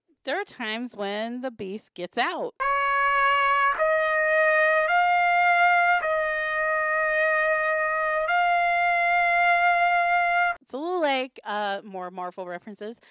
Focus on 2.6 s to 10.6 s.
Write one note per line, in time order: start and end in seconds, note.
2.60 3.73 C#5
3.78 4.87 D#5
4.87 6.01 F5
6.01 8.27 D#5
8.27 10.53 F5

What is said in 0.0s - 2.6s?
there are times when the beast gets out.